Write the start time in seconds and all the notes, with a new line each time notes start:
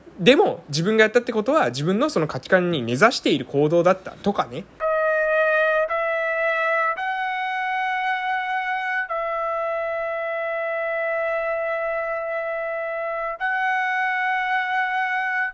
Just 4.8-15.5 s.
4.80 D#5
5.89 E5
6.96 F#5
9.08 E5
13.39 F#5